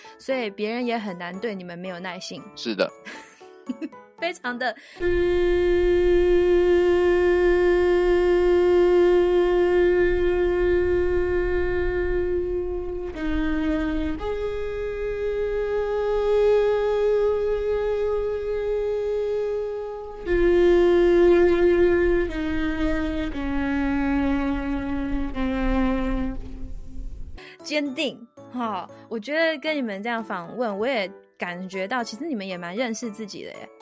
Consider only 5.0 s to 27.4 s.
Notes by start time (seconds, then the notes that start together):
5.00 F4
13.14 D#4
14.18 G#4
20.25 F4
22.29 D#4
23.32 C#4
25.33 C4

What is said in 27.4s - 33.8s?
坚定。哈、我觉得跟你们这样访问，我也感觉到，其实你们也蛮认识自己的耶。